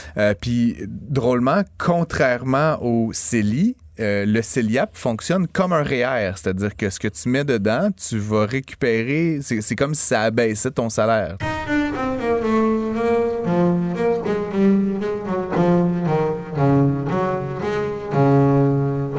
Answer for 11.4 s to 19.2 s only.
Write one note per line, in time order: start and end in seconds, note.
11.41 11.67 D#4
11.67 11.93 D4
11.95 12.19 C4
12.19 12.43 A#3
12.43 12.94 A3
12.94 13.45 A#3
13.45 13.95 F3
13.95 14.21 A#3
14.25 14.51 G#3
14.51 14.99 G3
14.99 15.25 G#3
15.26 15.51 F#3
15.55 16.06 F3
16.06 16.56 D#3
16.56 17.08 C#3
17.09 17.61 F#3
17.62 18.12 G#3
18.12 19.16 C#3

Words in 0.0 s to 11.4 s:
Euh, puis, drôlement, contrairement au CELI, euh, le CELIAP fonctionne comme un REER, c'est-à-dire que ce que tu mets dedans, tu vas récupérer, c'est comme si ça abaissait ton salaire,